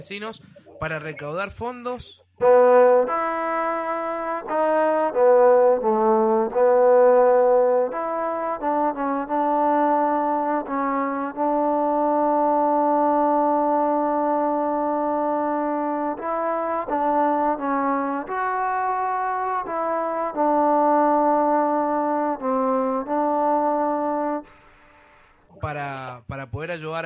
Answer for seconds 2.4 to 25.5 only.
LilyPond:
\new Staff \with { instrumentName = "trombone" } { \time 4/4 \tempo 4 = 87 b4 e'2 dis'4 | b4 a4 b2 | e'4 d'8 cis'8 d'2 | cis'4 d'2.~ |
d'1 | e'4 d'4 cis'4 fis'4~ | fis'4 e'4 d'2~ | d'4 c'4 d'2 | }